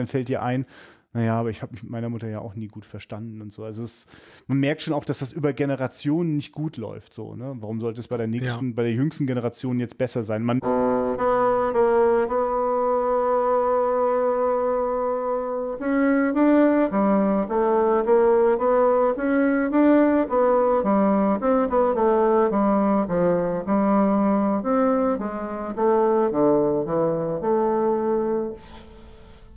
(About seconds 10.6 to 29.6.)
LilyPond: \new Staff \with { instrumentName = "bassoon" } { \time 4/4 \tempo 4 = 107 b,4 b4 ais4 b4~ | b1~ | b4~ b16 cis'4 d'4 g8.~ | g16 a4 ais4 b4 cis'8.~ |
cis'16 d'4 b4 g4 c'8 b16~ | b16 a4 g4 f4 g8.~ | g4 c'4 gis4 a4 | d4 e4 a2 | }